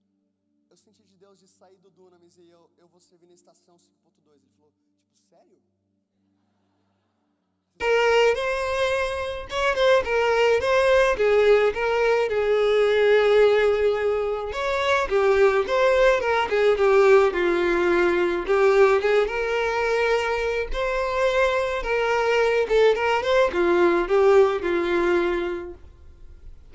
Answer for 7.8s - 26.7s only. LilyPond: \new Staff \with { instrumentName = "violin" } { \time 4/4 \tempo 4 = 107 ais'4 c''2 cis''8 c''8 | ais'4 c''4 gis'4 ais'4 | gis'1 | cis''4 g'4 c''4 ais'8 gis'8 |
g'4 f'2 g'4 | gis'8 ais'2~ ais'8 c''4~ | c''4 ais'4. a'8 ais'8 c''8 | f'4 g'4 f'2 | }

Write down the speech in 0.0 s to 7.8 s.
Eu senti de Deus de sair do Dunamis e eu, eu vou servir na estação 5.2. Ele falou, tipo, sério? Você